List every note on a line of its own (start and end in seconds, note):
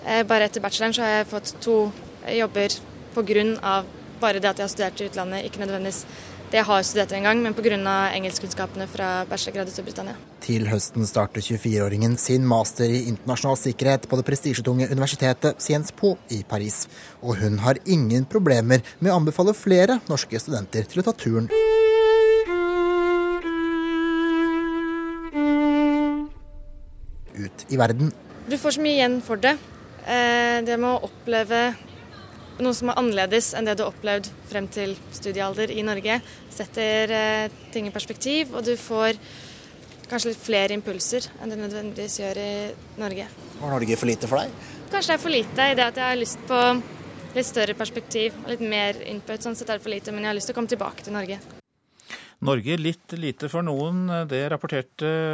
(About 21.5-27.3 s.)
21.50 22.45 A4
22.47 23.42 F4
23.42 25.31 E4
25.31 26.26 D4